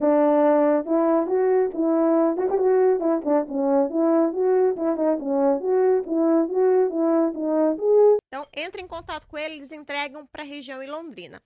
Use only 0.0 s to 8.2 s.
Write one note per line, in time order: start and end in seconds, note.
0.00 0.85 D4
0.85 1.27 E4
1.27 1.70 F#4
1.74 2.37 E4
2.37 2.48 F#4
2.49 2.58 G4
2.58 3.00 F#4
3.00 3.21 E4
3.24 3.46 D4
3.47 3.90 C#4
3.90 4.32 E4
4.32 4.76 F#4
4.76 4.96 E4
4.96 5.17 D#4
5.19 5.60 C#4
5.60 6.03 F#4
6.06 6.49 E4
6.49 6.90 F#4
6.90 7.33 E4
7.34 7.77 D#4
7.78 8.19 G#4